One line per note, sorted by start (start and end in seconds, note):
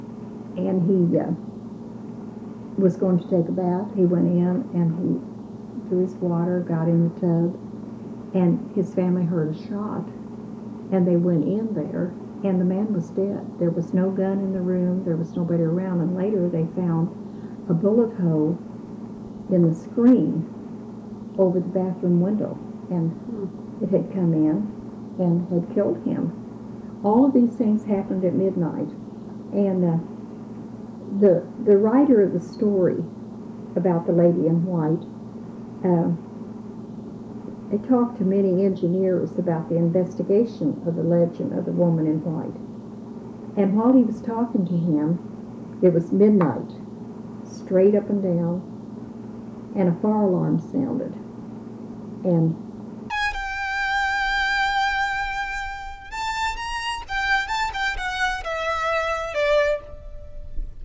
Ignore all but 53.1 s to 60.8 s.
53.10 53.33 G#5
53.33 56.10 G5
56.10 56.56 A5
56.56 57.02 A#5
57.08 57.47 G5
57.47 57.70 A5
57.73 57.96 G5
57.97 58.43 F#5
58.43 59.33 E5
59.33 59.80 D5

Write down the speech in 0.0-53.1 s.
And he uh, was going to take a bath. He went in and he drew his water, got in the tub, and his family heard a shot. And they went in there, and the man was dead. There was no gun in the room. There was nobody around. And later they found a bullet hole in the screen over the bathroom window. And it had come in and had killed him. All of these things happened at midnight, and uh, the the writer of the story about the lady in white. I talked to many engineers about the investigation of the legend of the woman in white. And while he was talking to him, it was midnight, straight up and down, and a fire alarm sounded. And